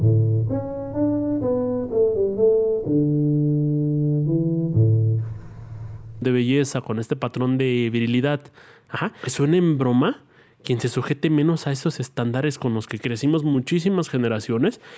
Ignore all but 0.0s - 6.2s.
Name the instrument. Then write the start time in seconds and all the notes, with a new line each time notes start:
tuba
0.00 A2
0.50 C#4
0.93 D4
1.41 B3
1.91 A3
2.15 G3
2.36 A3
2.85 D3
4.26 E3
4.74 A2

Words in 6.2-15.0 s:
de belleza, con este patrón de virilidad. Ajá, suena en broma, quien se sujete menos a esos estándares con los que crecimos muchísimas generaciones